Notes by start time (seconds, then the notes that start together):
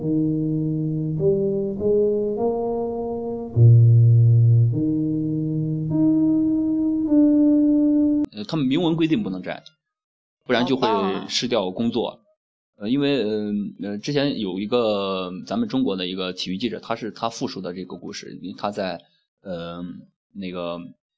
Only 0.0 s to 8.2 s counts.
0.00 D#3
1.18 G3
1.79 G#3
2.36 A#3
3.55 A#2
4.72 D#3
5.90 D#4
7.07 D4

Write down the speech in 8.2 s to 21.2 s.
呃，他们明文规定不能摘，不然就会失掉工作。呃，因为呃呃，之前有一个咱们中国的一个体育记者，他是他复述的这个故事，因为他在呃那个